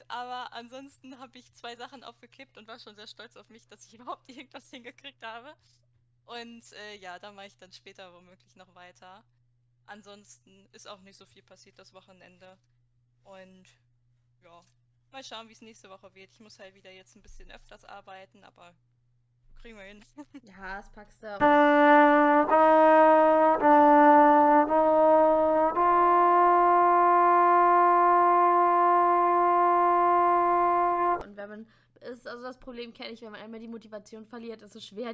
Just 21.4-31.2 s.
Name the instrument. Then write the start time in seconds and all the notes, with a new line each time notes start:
trombone
21.40 D4
22.50 D#4
23.59 D4
24.67 D#4
25.74 F4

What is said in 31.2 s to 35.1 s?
Und wenn man, ist, also das Problem kenne ich, wenn man einmal die Motivation verliert, ist es schwer,